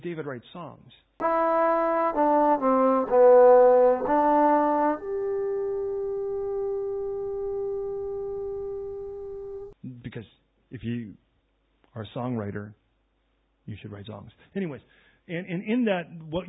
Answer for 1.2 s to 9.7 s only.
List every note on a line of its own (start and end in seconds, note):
1.20 2.14 E4
2.14 2.59 D4
2.59 3.06 C4
3.09 4.04 B3
4.07 4.98 D4
4.98 9.73 G4